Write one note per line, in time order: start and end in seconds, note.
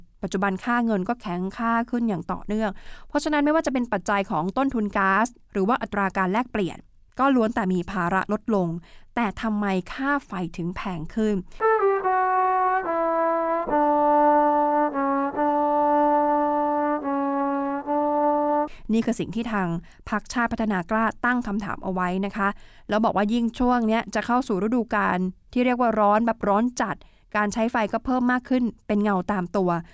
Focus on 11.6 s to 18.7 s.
11.60 11.79 A4
11.79 12.00 G4
12.03 12.84 F#4
12.84 13.67 E4
13.69 14.91 D4
14.91 15.33 C#4
15.35 17.01 D4
17.01 17.84 C#4
17.84 18.68 D4